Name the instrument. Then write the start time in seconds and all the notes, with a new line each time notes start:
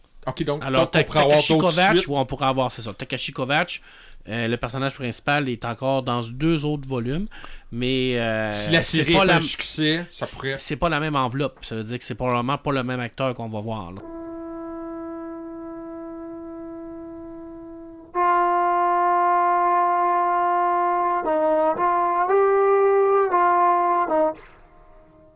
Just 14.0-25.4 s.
trombone
14.00 E4
18.13 F4
21.24 D#4
21.76 F4
22.28 G4
23.31 F4
24.08 D#4